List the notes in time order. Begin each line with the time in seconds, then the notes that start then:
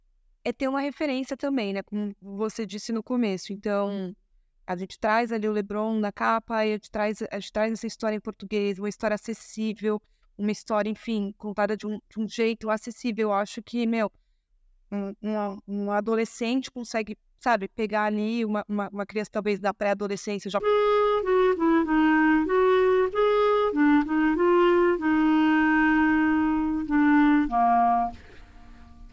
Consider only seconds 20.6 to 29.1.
20.60 G#4
21.22 F#4
21.56 E4
21.84 D#4
22.46 F#4
23.12 G#4
23.72 D4
24.05 D#4
24.36 F4
24.98 D#4
26.86 D4
27.48 A#3